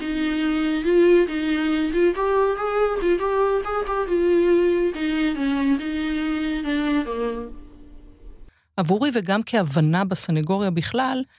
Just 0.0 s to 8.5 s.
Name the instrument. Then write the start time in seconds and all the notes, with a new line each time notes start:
viola
0.00 D#4
0.84 F4
1.27 D#4
1.92 F4
2.15 G4
2.56 G#4
3.02 F4
3.19 G4
3.64 G#4
3.87 G4
4.07 F4
4.94 D#4
5.35 C#4
5.78 D#4
6.63 D4
7.05 A#3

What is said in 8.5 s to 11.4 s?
עבורי וגם כהבנה בסנגוריה בכלל,